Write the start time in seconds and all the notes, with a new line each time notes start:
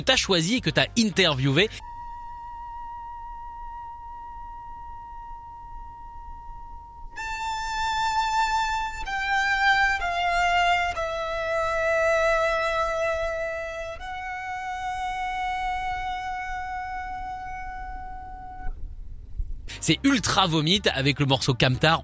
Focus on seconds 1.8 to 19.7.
1.80 A#5
7.16 A5
9.05 G5
10.00 F5
10.95 E5
13.98 F#5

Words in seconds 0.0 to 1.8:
t'as choisi et que t'as interviewé.